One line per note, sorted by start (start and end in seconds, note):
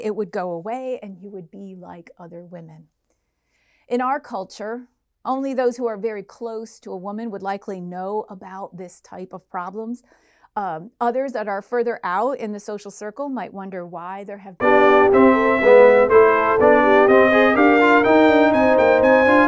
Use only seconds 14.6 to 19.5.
14.60 15.09 B3
14.60 15.11 D4
14.60 15.33 G4
14.60 15.09 D5
15.12 15.61 C4
15.12 16.09 E5
15.33 15.58 A4
15.61 16.08 G#3
15.61 16.10 B3
15.61 16.09 B4
16.08 16.56 A3
16.08 16.59 E4
16.08 16.82 A4
16.08 16.58 C5
16.59 17.07 B3
16.59 17.09 D4
16.59 17.07 D5
16.82 17.28 G4
17.07 17.55 C4
17.07 17.32 C4
17.07 17.56 D#5
17.28 17.55 G#4
17.28 17.52 C5
17.53 18.04 D4
17.53 17.80 G4
17.53 18.51 A#4
17.53 18.03 F5
17.80 18.04 F4
18.03 19.26 D#4
18.03 18.27 D#4
18.03 18.52 G5
18.27 18.52 D4
18.52 18.77 C4
18.52 19.48 C5
18.52 18.77 G#5
18.77 19.01 A#3
18.77 19.02 G5
19.01 19.25 C4
19.01 19.48 G#5
19.25 19.48 D4
19.25 19.48 F4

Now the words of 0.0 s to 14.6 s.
it would go away and you would be like other women. In our culture, only those who are very close to a woman would likely know about this type of problems. Um, others that are further out in the social circle might wonder why there have